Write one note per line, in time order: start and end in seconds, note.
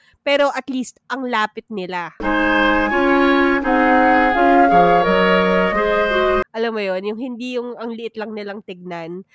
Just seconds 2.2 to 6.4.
2.20 2.91 G#3
2.20 2.90 D#4
2.20 2.90 C5
2.20 3.63 G#5
2.90 3.62 C#4
2.90 3.60 F4
2.90 3.60 C#5
3.60 4.33 C4
3.60 4.31 D#4
3.60 4.68 G#4
3.60 4.33 F#5
4.33 4.70 C#4
4.33 4.67 F4
4.33 5.03 F5
4.67 5.06 F3
4.67 5.02 G#4
4.67 5.75 C#5
5.02 5.71 F#3
5.02 5.72 A#4
5.02 6.42 D#5
5.71 6.41 G#3
5.71 6.10 G#4
5.71 6.42 C5
6.10 6.42 F#4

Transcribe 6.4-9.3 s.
Alam mo yon yung hindi yung ang liit lang nilang tignan.